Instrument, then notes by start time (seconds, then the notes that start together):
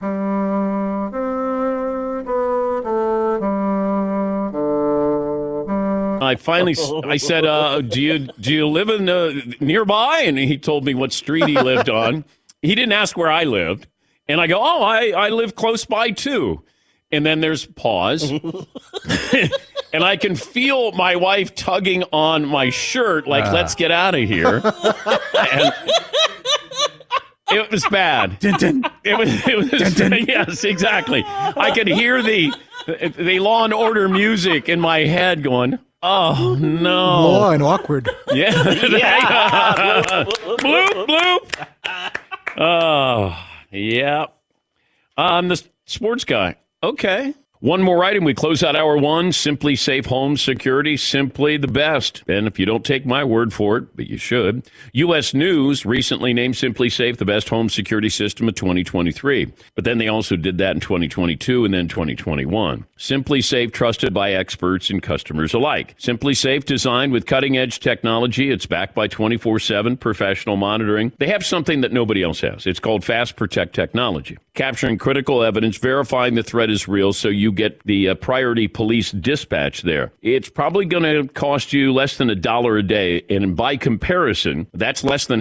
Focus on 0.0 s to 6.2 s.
bassoon
0.01 G3
1.11 C4
2.25 B3
2.83 A3
3.39 G3
4.51 D3
5.66 G3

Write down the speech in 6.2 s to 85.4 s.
I finally, I said, uh, "Do you do you live in uh, nearby?" And he told me what street he lived on. He didn't ask where I lived, and I go, "Oh, I I live close by too." And then there's pause, and I can feel my wife tugging on my shirt, like, Ah. "Let's get out of here." and it was bad. It was. It was. Yes, exactly. I could hear the the Law and Order music in my head going. Oh no! Law and awkward. Yeah. Yeah. bloop bloop. Oh yeah. I'm the sports guy. Okay. One more item. We close out hour one. SimpliSafe Home Security, simply the best. And if you don't take my word for it, but you should, U.S. News recently named SimpliSafe the best home security system of 2023. But then they also did that in 2022 and then 2021. SimpliSafe, trusted by experts and customers alike. SimpliSafe, designed with cutting edge technology. It's backed by 24 7 professional monitoring. They have something that nobody else has. It's called Fast Protect technology. capturing critical evidence, verifying the threat is real so you get the uh, priority police dispatch there. It's probably going to cost you less than a dollar a day. And by comparison, that's less than